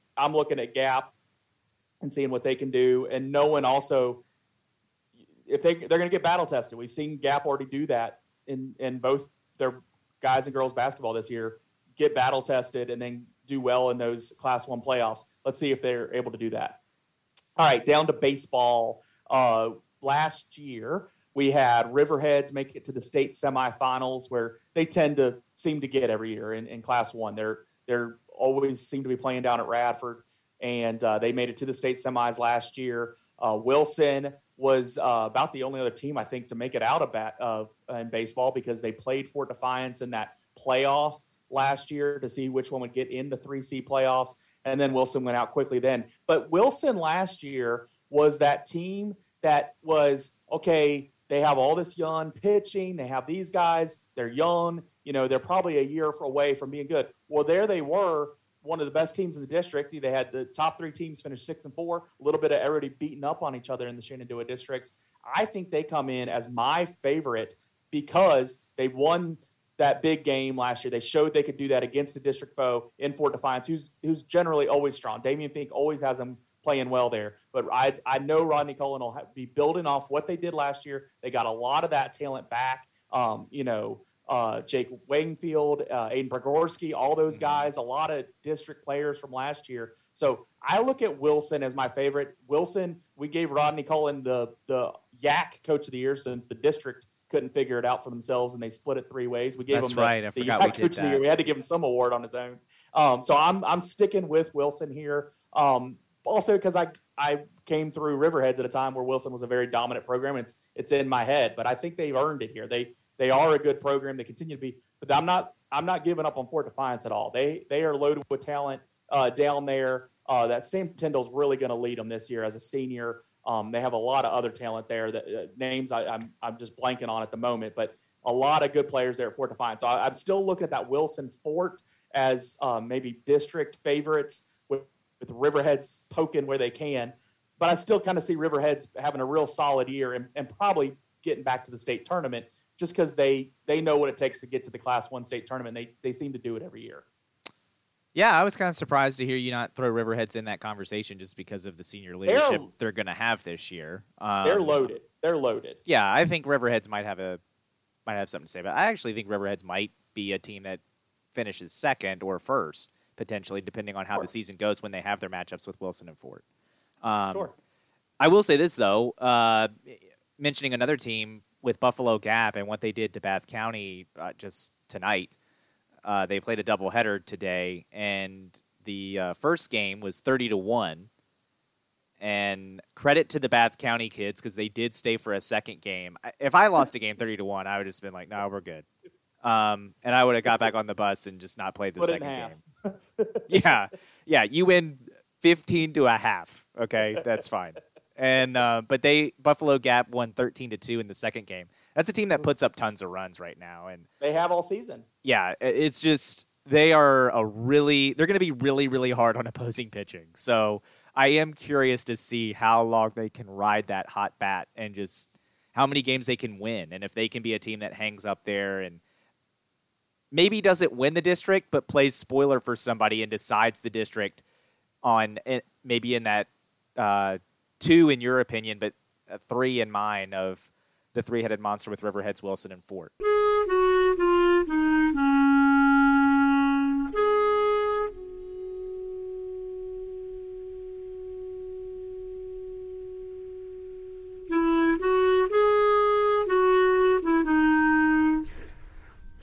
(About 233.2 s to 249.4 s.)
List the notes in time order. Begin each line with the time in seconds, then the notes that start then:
233.20 G#4
233.66 F#4
234.16 F4
234.65 D#4
235.12 C#4
237.12 G#4
238.09 F#4
244.48 E4
244.99 F#4
245.50 G#4
246.46 F#4
247.22 E4
247.44 D#4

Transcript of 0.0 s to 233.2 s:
I'm looking at Gap and seeing what they can do, and knowing also if they they're going to get battle tested. We've seen Gap already do that in in both their guys and girls basketball this year. Get battle tested and then do well in those Class One playoffs. Let's see if they're able to do that. All right, down to baseball. Uh, last year we had Riverheads make it to the state semifinals, where they tend to seem to get every year in, in Class One. They're they're always seem to be playing down at Radford, and uh, they made it to the state semis last year. Uh, Wilson was uh, about the only other team I think to make it out of bat of in baseball because they played Fort Defiance in that playoff last year to see which one would get in the three C playoffs, and then Wilson went out quickly then. But Wilson last year was that team that was okay. They have all this young pitching. They have these guys. They're young. You know, they're probably a year away from being good. Well, there they were one of the best teams in the district. They had the top three teams finish six and four. A little bit of everybody beating up on each other in the Shenandoah district. I think they come in as my favorite because they won that big game last year. They showed they could do that against a district foe in Fort Defiance, who's who's generally always strong. Damian Fink always has them playing well there. But I I know Rodney Cullen will ha- be building off what they did last year. They got a lot of that talent back. Um, you know, uh, Jake Wingfield, uh, Aiden Bragorski, all those guys, a lot of district players from last year. So I look at Wilson as my favorite. Wilson, we gave Rodney Cullen the the Yak Coach of the Year since the district couldn't figure it out for themselves and they split it three ways. We gave That's him the, right. I the forgot we did Coach of the. Year. We had to give him some award on his own. Um, so I'm I'm sticking with Wilson here. Um, also because I I came through Riverheads at a time where Wilson was a very dominant program. It's it's in my head, but I think they've earned it here. They they are a good program. They continue to be, but I'm not I'm not giving up on Fort Defiance at all. They they are loaded with talent uh, down there. Uh, that Sam Tyndall's really going to lead them this year as a senior. Um, they have a lot of other talent there. That uh, names I, I'm I'm just blanking on at the moment, but a lot of good players there at Fort Defiance. So I, I'm still looking at that Wilson Fort as um, maybe district favorites with, with Riverheads poking where they can. But I still kind of see Riverheads having a real solid year and, and probably getting back to the state tournament just because they they know what it takes to get to the Class One state tournament. They they seem to do it every year. Yeah, I was kind of surprised to hear you not throw Riverheads in that conversation just because of the senior leadership they're, going to have this year. Um, They're loaded. They're loaded. Yeah, I think Riverheads might have a might have something to say about. I actually think Riverheads might be a team that finishes second or first potentially, depending on how Sure. the season goes when they have their matchups with Wilson and Fort. Um, Sure. I will say this though, uh, mentioning another team with Buffalo Gap and what they did to Bath County uh, just tonight. Uh, they played a doubleheader today, and the uh, first game was thirty to one. And credit to the Bath County kids because they did stay for a second game. If I lost a game thirty to one, I would have just been like, "No, we're good," um, and I would have got back on the bus and just not played the Split second game yeah, yeah. You win fifteen to a half. Okay, that's fine. And uh, but they Buffalo Gap won thirteen to two in the second game. That's a team that puts up tons of runs right now, and They have all season. Yeah, it's just they are a really they're going to be really really hard on opposing pitching. So I am curious to see how long they can ride that hot bat and just how many games they can win, and if they can be a team that hangs up there and maybe doesn't win the district, but plays spoiler for somebody and decides the district on maybe in that uh, two in your opinion, but uh, three in mine of the three-headed monster with Riverheads, Wilson, and Fort.